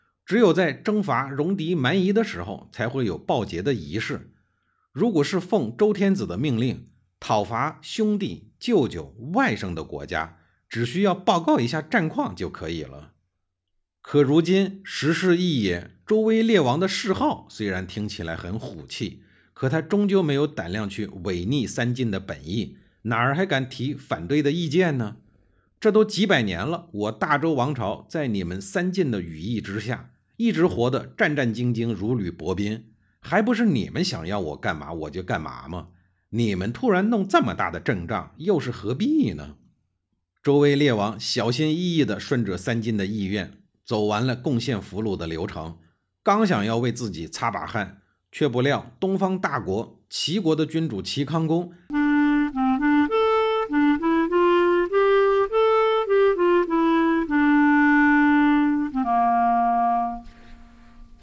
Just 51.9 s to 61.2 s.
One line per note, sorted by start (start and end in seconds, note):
51.90 52.49 D4
52.53 52.78 C4
52.78 53.08 D4
53.08 53.67 A4
53.68 53.98 D4
53.98 54.28 E4
54.28 54.88 F4
54.89 55.48 G4
55.49 56.06 A4
56.06 56.35 G4
56.35 56.65 F4
56.67 57.26 E4
57.27 58.90 D4
58.91 59.03 C4
59.03 60.22 A#3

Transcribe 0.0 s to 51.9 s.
只有在征伐戎狄蛮夷的时候，才会有报捷的仪式。如果是奉周天子的命令讨伐兄弟、舅舅、外甥的国家，只需要报告一下战况就可以了。可如今时势异也，周威烈王的谥号虽然听起来很虎气，可他终究没有胆量去违逆三晋的本意。哪儿还敢提反对的意见呢？这都几百年了，我大周王朝在你们三晋的羽翼之下，一直活得战战兢兢，如履薄冰，还不是你们想要我干嘛我就干嘛吗？你们突然弄这么大的阵仗，又是何必呢？周威烈王小心翼翼地顺着三晋的意愿，走完了贡献俘虏的流程，刚想要为自己擦把汗，却不料东方大国齐国的君主齐康公。